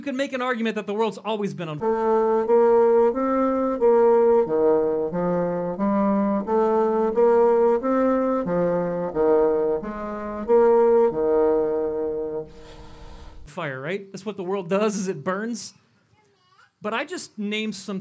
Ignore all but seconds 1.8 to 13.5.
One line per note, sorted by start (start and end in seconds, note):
1.80 2.46 A3
2.46 3.13 A#3
3.13 3.79 C4
3.79 4.45 A#3
4.45 5.11 D#3
5.11 5.77 F3
5.77 6.44 G3
6.45 7.12 A3
7.14 7.80 A#3
7.81 8.45 C4
8.45 9.11 F3
9.13 9.80 D#3
9.81 10.46 G#3
10.46 11.11 A#3
11.11 12.44 D#3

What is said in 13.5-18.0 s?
fire, right? That's what the world does is it burns. But I just named some